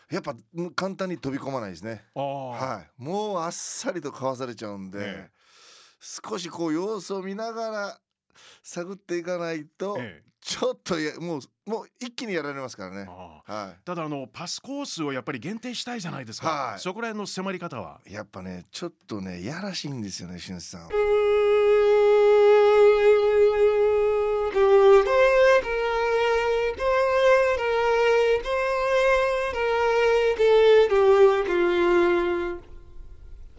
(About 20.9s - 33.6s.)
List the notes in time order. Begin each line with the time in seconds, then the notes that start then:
20.90 G#4
24.54 G4
25.06 C5
25.63 A#4
26.78 C5
27.57 A#4
28.44 C5
29.53 A#4
30.37 A4
30.89 G4
31.47 F4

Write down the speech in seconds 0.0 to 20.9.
やっぱうん簡単に飛び込まないですね。あはい。もうあっさりとかわされちゃうんで、ええ少しこう様子を見ながら探っていかないと、ええちょっとやもうもう一気にやられますからね。はただあのパスコースをやっぱり限定したいじゃないですか、はい。そこら辺の迫り方は。いやっぱねちょっとねやらしいんですよね俊さん。